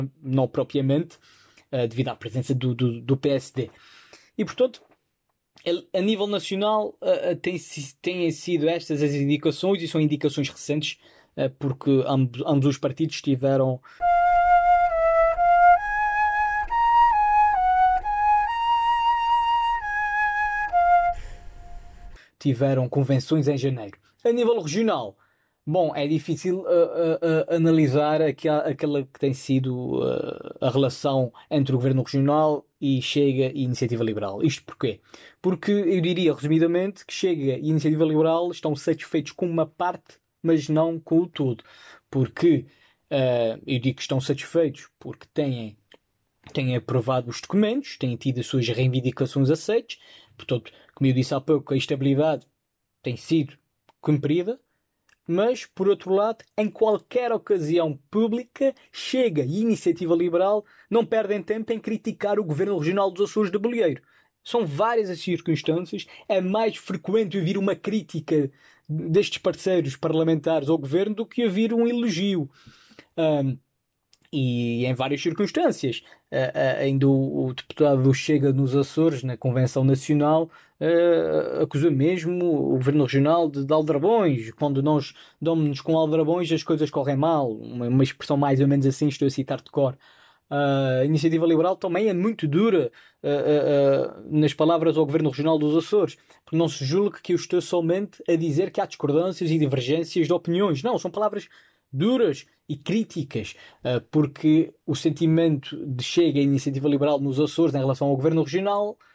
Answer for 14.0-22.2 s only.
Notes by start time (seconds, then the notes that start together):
14.00 F5
14.89 E5
15.36 F5
15.76 G#5
16.69 A#5
17.11 G#5
17.54 F#5
18.03 G#5
18.46 A#5
19.80 G#5
20.70 F5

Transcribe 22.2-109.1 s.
tiveram convenções em janeiro. A nível regional, Bom, é difícil uh, uh, uh, analisar aquela, que tem sido a relação entre o Governo Regional e Chega e Iniciativa Liberal. Isto porquê? Porque eu diria, resumidamente, que Chega e Iniciativa Liberal estão satisfeitos com uma parte, mas não com o todo. Porque, eu digo que estão satisfeitos porque têm, têm aprovado os documentos, têm tido as suas reivindicações aceites, portanto, como eu disse há pouco, a estabilidade tem sido cumprida, mas, por outro lado, em qualquer ocasião pública, Chega e Iniciativa Liberal não perdem tempo em criticar o Governo Regional dos Açores de Bolieiro. São várias as circunstâncias, é mais frequente ouvir uma crítica destes parceiros parlamentares ao governo do que haver um elogio. Um, e em várias circunstâncias. Uh, uh, ainda o, o, deputado do Chega nos Açores, na Convenção Nacional, uh, acusa mesmo o Governo Regional de, de aldrabões. Quando nós damos-nos com aldrabões, as coisas correm mal. Uma, uma, expressão mais ou menos assim, estou a citar de cor. a iniciativa liberal também é muito dura nas palavras ao Governo Regional dos Açores, porque não se julgue que eu estou somente a dizer que há discordâncias e divergências de opiniões. Não, são palavras duras e críticas, uh, porque o sentimento de chega à iniciativa liberal nos Açores em relação ao governo regional